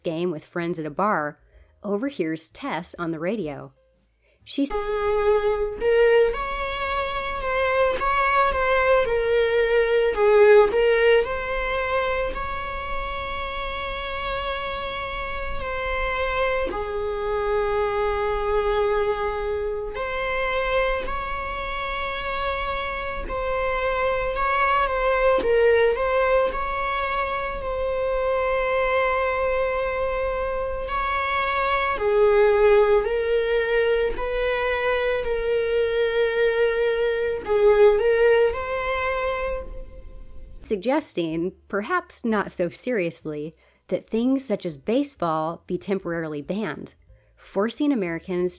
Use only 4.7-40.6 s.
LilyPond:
\new Staff \with { instrumentName = "viola" } { \time 4/4 \tempo 4 = 55 gis'4 ais'8 cis''4 c''8 cis''8 c''8 | ais'4 gis'8 ais'8 c''4 cis''4~ | cis''2 c''4 gis'4~ | gis'2 c''4 cis''4~ |
cis''4 c''4 cis''8 c''8 ais'8 c''8 | cis''4 c''2. | cis''4 gis'4 ais'4 b'4 | ais'2 gis'8 ais'8 c''4 | }